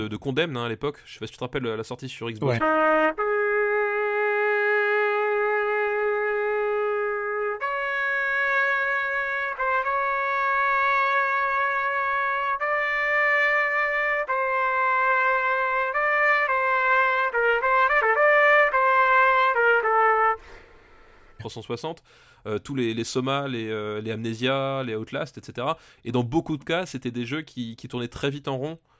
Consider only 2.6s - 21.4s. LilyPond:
\new Staff \with { instrumentName = "trumpet" } { \time 4/4 \tempo 4 = 108 dis'4 gis'2.~ | gis'1~ | gis'4 cis''2.~ | cis''8 c''8 cis''2.~ |
cis''2 d''2~ | d''4 c''2. | d''4 c''4. ais'8 c''8 d''16 a'16 | d''4 c''4. ais'8 a'4 | }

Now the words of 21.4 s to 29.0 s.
360. euh, tous les, les Soma, les, euh, les Amnesia, les Outlast, etc. Et dans beaucoup de cas, c'était des jeux qui, qui tournaient très vite en rond.